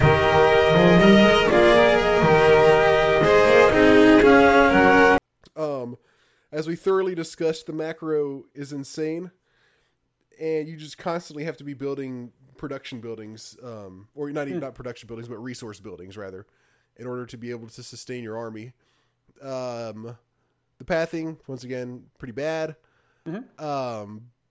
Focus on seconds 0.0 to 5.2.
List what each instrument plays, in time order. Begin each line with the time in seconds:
0.00 double bass D#3, cello G4, violin A#4, clarinet D#5
0.74 double bass F3, cello G#4
0.98 double bass G3, cello A#4, violin D#5
1.22 double bass G#3
1.49 double bass A#3, violin F4, cello G#4, clarinet D5
1.76 violin A#4
2.01 clarinet D#5
2.21 double bass D#3, cello G4
3.21 double bass G#3, cello G#4, violin C5
3.45 double bass A#3
3.70 double bass C4, cello D#4, violin G#4
4.21 cello C#4, double bass C#4, clarinet F5
4.69 double bass F#3, violin A#4, clarinet F#5